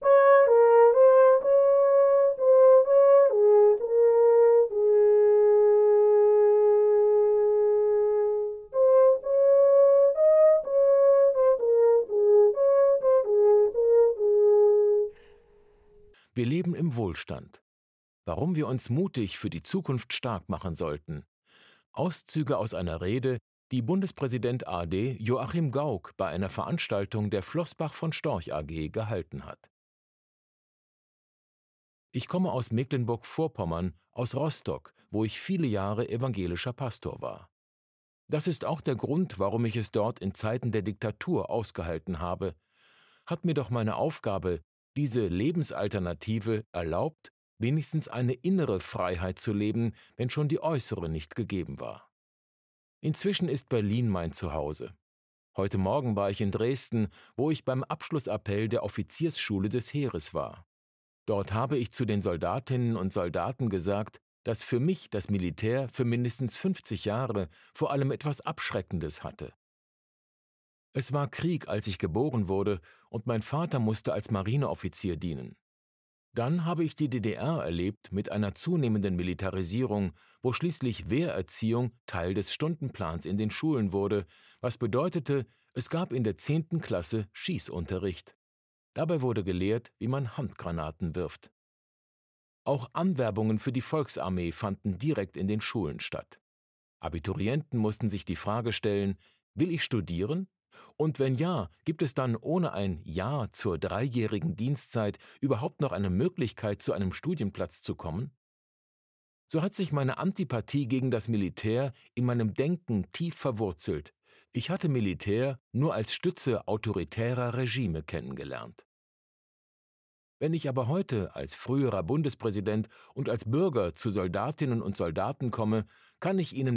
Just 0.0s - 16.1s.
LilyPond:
\new Staff \with { instrumentName = "horn" } { \time 4/4 \tempo 4 = 127 cis''4 ais'4 c''4 cis''4~ | cis''4 c''4 cis''4 gis'4 | ais'2 gis'2~ | gis'1~ |
gis'2~ gis'8 c''4 cis''8~ | cis''4. dis''4 cis''4. | c''8 ais'4 gis'4 cis''4 c''8 | gis'4 ais'4 gis'2 | }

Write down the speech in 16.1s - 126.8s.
Wir leben im Wohlstand. Warum wir uns mutig für die Zukunft stark machen sollten. Auszüge aus einer Rede, die Bundespräsident AD Joachim Gauck bei einer Veranstaltung der Flossbach von Storch AG gehalten hat. Ich komme aus Mecklenburg-Vorpommern, aus Rostock, wo ich viele Jahre evangelischer Pastor war. Das ist auch der Grund, warum ich es dort in Zeiten der Diktatur ausgehalten habe. Hat mir doch meine Aufgabe, diese Lebensalternative, erlaubt, wenigstens eine innere Freiheit zu leben, wenn schon die äußere nicht gegeben war. Inzwischen ist Berlin mein Zuhause. Heute Morgen war ich in Dresden, wo ich beim Abschlussappell der Offiziersschule des Heeres war. Dort habe ich zu den Soldatinnen und Soldaten gesagt, dass für mich das Militär für mindestens 50 Jahre vor allem etwas Abschreckendes hatte. Es war Krieg, als ich geboren wurde, und mein Vater musste als Marineoffizier dienen. Dann habe ich die DDR erlebt mit einer zunehmenden Militarisierung, wo schließlich Wehrerziehung Teil des Stundenplans in den Schulen wurde, was bedeutete, es gab in der zehnten Klasse Schießunterricht. Dabei wurde gelehrt, wie man Handgranaten wirft. Auch Anwerbungen für die Volksarmee fanden direkt in den Schulen statt. Abiturienten mussten sich die Frage stellen, will ich studieren? Und wenn ja, gibt es dann ohne ein Ja zur dreijährigen Dienstzeit überhaupt noch eine Möglichkeit, zu einem Studienplatz zu kommen? So hat sich meine Antipathie gegen das Militär in meinem Denken tief verwurzelt, ich hatte Militär nur als Stütze autoritärer Regime kennengelernt. Wenn ich aber heute als früherer Bundespräsident und als Bürger zu Soldatinnen und Soldaten komme, kann ich Ihnen